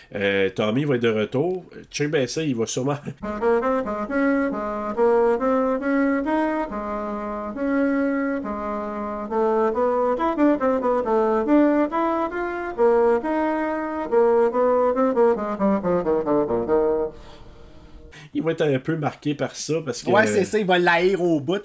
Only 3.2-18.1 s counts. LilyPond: \new Staff \with { instrumentName = "bassoon" } { \time 4/4 \tempo 4 = 138 gis8 ais8 c'8 gis8 cis'4 gis4 | ais4 c'4 cis'4 dis'4 | gis2 cis'2 | gis2 a4 b4 |
e'8 d'8 c'8 b8 a4 d'4 | e'4 f'4 ais4 dis'4~ | dis'4 ais4 b4 c'8 ais8 | gis8 g8 f8 dis8 d8 ais,8 dis4 | }